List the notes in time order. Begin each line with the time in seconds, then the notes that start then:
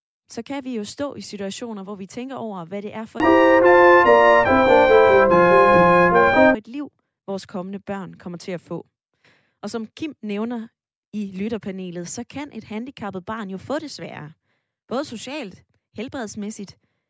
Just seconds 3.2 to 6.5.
3.20 E4 G4 C5 A#5
3.61 F4 A5
4.04 A#3 D5 A#5
4.44 C4 E4 C5 G5
4.66 A#3 D4
4.87 A3 E4
5.08 G3
5.29 F3 F4 G#5
5.49 G3
5.73 F3
6.11 A#3 C#5 G5
6.32 C4 D#4 D#5